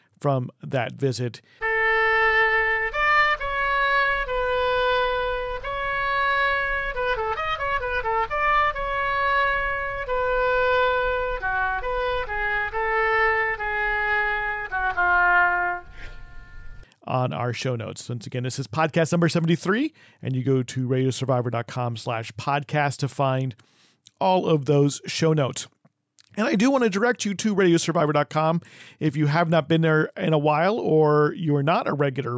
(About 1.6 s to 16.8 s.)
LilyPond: \new Staff \with { instrumentName = "oboe" } { \time 4/4 \tempo 4 = 135 a'2. d''4 | cis''2 b'2~ | b'4 cis''2. | b'8 a'8 dis''8 cis''8 b'8 a'8 d''4 |
cis''2. b'4~ | b'2 fis'4 b'4 | gis'4 a'2 gis'4~ | gis'4. fis'8 f'2 | }